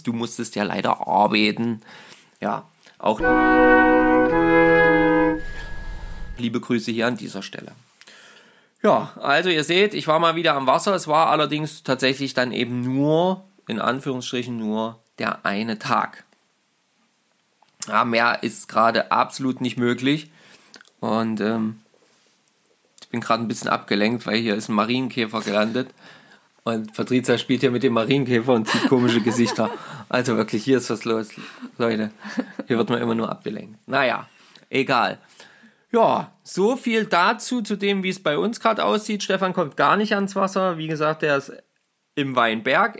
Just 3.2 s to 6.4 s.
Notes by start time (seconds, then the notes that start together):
3.20 B2 D#4 F#4 B4
4.29 E3 E4 G#4
4.82 D#4